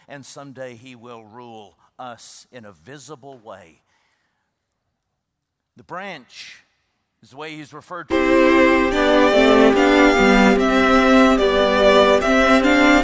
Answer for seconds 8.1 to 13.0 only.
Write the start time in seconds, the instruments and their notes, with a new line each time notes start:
8.10 cello C4, viola E4, violin G4 C5
8.91 cello B3, viola D4, violin D5
9.32 cello A3, viola C4
9.73 cello B3, viola D4, violin F5
10.15 cello G3, viola B3
10.56 cello C4, viola C4, violin E5
11.37 viola G3, cello B3, violin D5
12.21 cello C4, viola C4, violin E5
12.62 viola D4, violin F5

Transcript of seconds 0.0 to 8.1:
and someday he will rule us in a visible way. The branch is the way he's referred